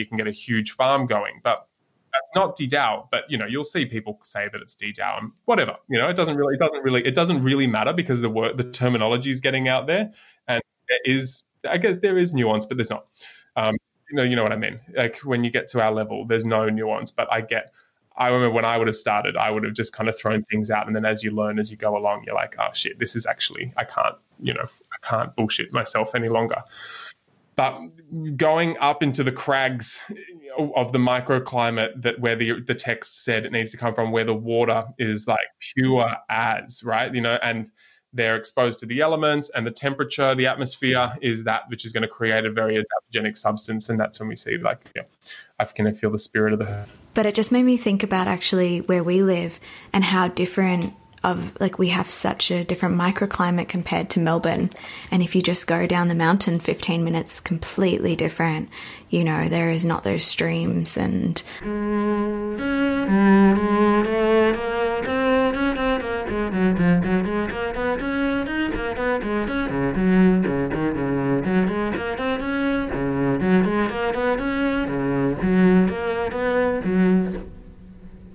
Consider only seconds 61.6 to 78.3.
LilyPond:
\new Staff \with { instrumentName = "cello" } { \time 4/4 \tempo 4 = 122 gis2 cis'4 g4 | gis4 a4 ais4 c'4 | cis'8 c'8 ais8 gis8 fis8 f8 fis8 gis8 | ais8 b8 cis'4 dis'8 ais8 b8 gis8 |
cis'8 cis8 fis4 cis8 dis8 cis4 | fis8 gis8 ais8 c'8 cis'4 cis4 | fis8 gis8 ais8 b8 cis'4 cis4 | fis4 ais4 b4 fis4 | }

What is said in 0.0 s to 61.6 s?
can get a huge farm going, but that's not DDAO, but you know, you'll see people say that it's DDAO and whatever. You know, it doesn't really, it doesn't really, it doesn't really matter because the word, the terminology is getting out there, and there is, I guess, there is nuance, but there's not. Um, you know, you know what I mean. Like when you get to our level, there's no nuance, but I get I remember when I would have started, I would have just kind of thrown things out, and then as you learn as you go along, you're like, oh shit, this is actually I can't, you know, I can't bullshit myself any longer. But going up into the crags of the microclimate that where the the text said it needs to come from, where the water is like pure as right, you know, and they're exposed to the elements and the temperature, the atmosphere is that which is going to create a very adaptogenic substance. And that's when we see, like, yeah, I can feel the spirit of the. But it just made me think about actually where we live and how different of like we have such a different microclimate compared to Melbourne. And if you just go down the mountain 15 minutes, completely different. You know, there is not those streams and,